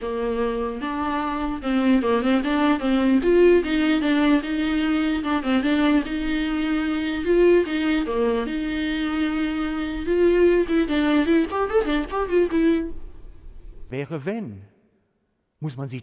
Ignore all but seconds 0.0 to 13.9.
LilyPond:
\new Staff \with { instrumentName = "viola" } { \time 4/4 \tempo 4 = 149 ais2 d'2 | c'4 ais8 c'8 d'4 c'4 | f'4 dis'4 d'4 dis'4~ | dis'4 d'8 c'8 d'4 dis'4~ |
dis'2 f'4 dis'4 | ais4 dis'2.~ | dis'4 f'4. e'8 d'4 | e'8 g'8 a'8 d'8 g'8 f'8 e'4 | }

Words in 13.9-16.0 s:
wäre, wenn? Muss man sich